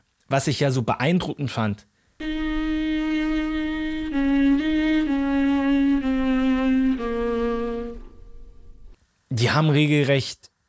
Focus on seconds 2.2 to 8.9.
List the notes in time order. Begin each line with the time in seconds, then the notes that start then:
2.20 D#4
4.12 C#4
4.59 D#4
5.06 C#4
6.01 C4
6.98 A#3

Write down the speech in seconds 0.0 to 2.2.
was ich ja so beeindruckend fand,